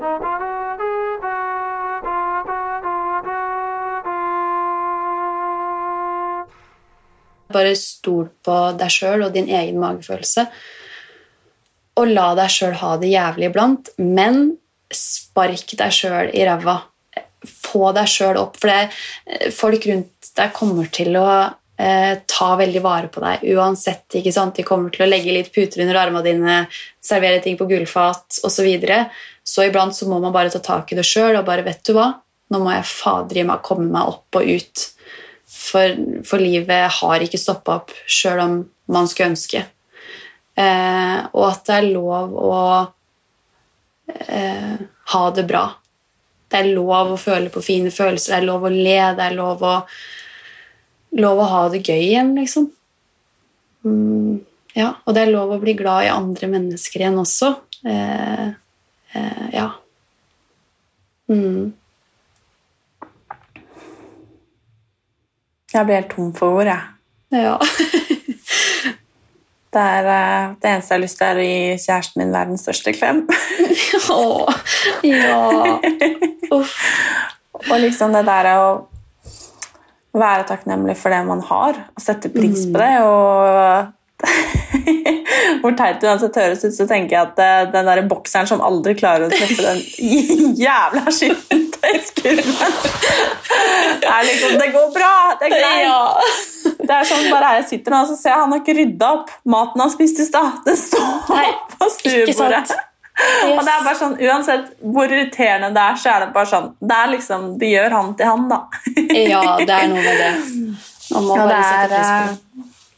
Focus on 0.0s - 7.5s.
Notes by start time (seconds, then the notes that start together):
0.00 D#4
0.22 F4
0.40 F#4
0.78 G#4
1.22 F#4
2.04 F4
2.47 F#4
2.83 F4
3.24 F#4
4.04 F4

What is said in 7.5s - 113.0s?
Bare stol på deg sjøl og din egen magefølelse. Og la deg sjøl ha det jævlig iblant, men spark deg sjøl i ræva. Få deg sjøl opp, for det, eh, folk rundt deg kommer til å eh, ta veldig vare på deg uansett. ikke sant? De kommer til å legge litt puter under armene dine, servere ting på gullfat osv. Så, videre. så iblant så må man bare ta tak i det sjøl og bare vet du hva, nå må jeg fader meg komme meg opp og ut. For, for livet har ikke stoppa opp sjøl om man skulle ønske. Eh, og at det er lov å eh, ha det bra. Det er lov å føle på fine følelser, det er lov å le, det er lov å, lov å ha det gøy igjen, liksom. Mm, ja, og det er lov å bli glad i andre mennesker igjen også. Eh, eh, ja. Mm. Jeg blir helt tom for ord, jeg. Ja. Det, er, eh, det eneste jeg har lyst til, er å gi kjæresten min verdens største klem. Åh, ja. Og liksom det der å være takknemlig for det man har, og sette pris på det. Og hvor teit det uansett høres ut, så tenker jeg at eh, den der bokseren som aldri klarer å treffe den jævla skittentøyskurven liksom Det går bra! Det er greit! Det er sånn bare her jeg sitter nå, så ser jeg han har ikke rydda opp maten han spiste i stad. Den står på stuebordet. Sant? Og det er bare sånn, Uansett hvor irriterende det er, så er det bare sånn Det er liksom, det gjør han til han, da. ja, det er noe med det. Man må Ja, bare sette pris på det.